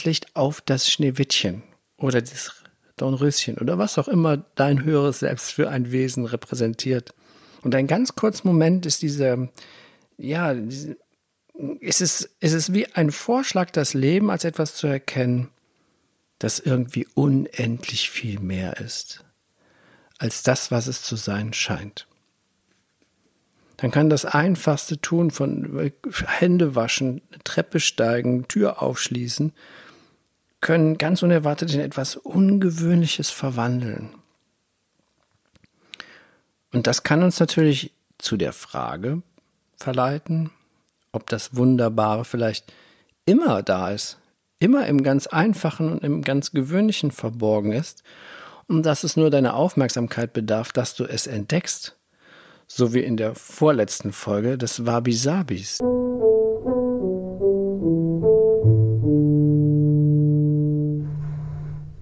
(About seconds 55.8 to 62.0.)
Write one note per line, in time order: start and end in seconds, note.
55.80 56.19 B3
56.19 56.59 A3
56.65 57.00 B3
57.00 57.39 F#3
57.39 57.79 G3
57.81 58.21 E3
58.21 58.61 A3
58.62 59.01 A2
59.01 61.01 D3